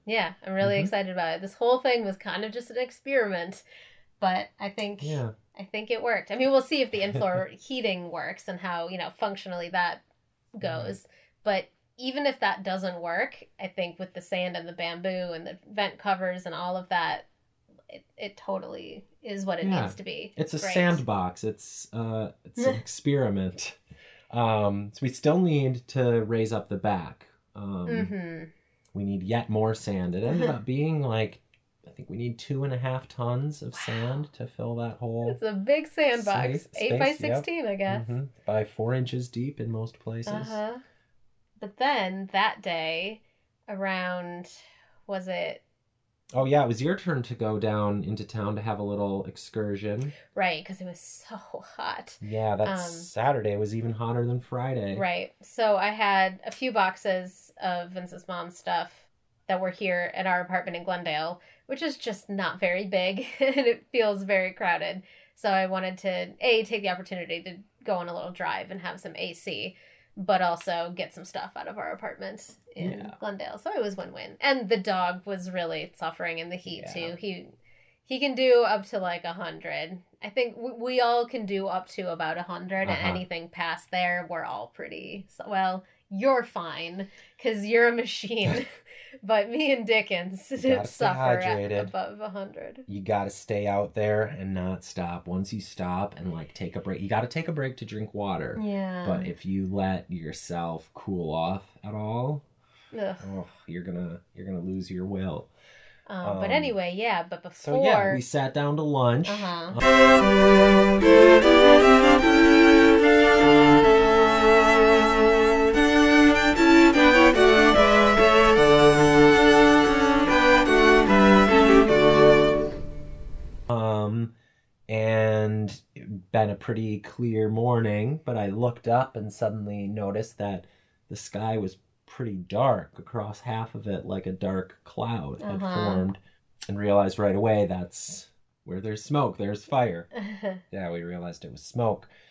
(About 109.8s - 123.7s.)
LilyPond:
<<
  \new Staff \with { instrumentName = "violin" } { \time 4/4 \tempo 4 = 149 e''4 d''2 c''4 | d''4 e''8 f''8 g''2 | f''2 e''2~ | e''2~ e''8. fis''4~ fis''16~ |
fis''16 g''8 a''4 g''4 fis''4 e''16~ | e''4.~ e''16 fis''2~ fis''16~ | fis''2 g''4 fis''4 | e''2 d''2 | }
  \new Staff \with { instrumentName = "violin" } { \time 4/4 c''4 b'2 a'4 | g'2 a'2~ | a'1~ | a'1~ |
a'4.~ a'16 b'8 cis''8 d''4~ d''16~ | d''8. cis''4 d''4 a'4~ a'16~ | a'2 b'4 fis'4 | b'4 a'8 g'8 fis'2 | }
  \new Staff \with { instrumentName = "viola" } { \time 4/4 g'2. e'8 f'8 | e'8 d'8 c'8 d'8 e'2 | d'2 cis'2~ | cis'2~ cis'8. d'4~ d'16~ |
d'8. e'4 d'8 e'8 fis'8 d'8 b'16~ | b'8. a'2 d'4~ d'16~ | d'1~ | d'4 cis'4 a2 | }
  \new Staff \with { instrumentName = "cello" } { \time 4/4 c'4 g2 a4 | b4 c'4 cis'2 | d'4 d4 a2~ | a2~ a8. d'4~ d'16~ |
d'8. cis'4 b4 a4 gis16~ | gis8. a4 d2 d'16~ | d'4 cis'4 b4 a4 | g4 a4 d2 | }
>>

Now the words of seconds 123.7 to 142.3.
Um, and been a pretty clear morning, but I looked up and suddenly noticed that the sky was pretty dark across half of it, like a dark cloud had Uh-huh. formed, and realized right away that's where there's smoke, there's fire. Yeah, we realized it was smoke.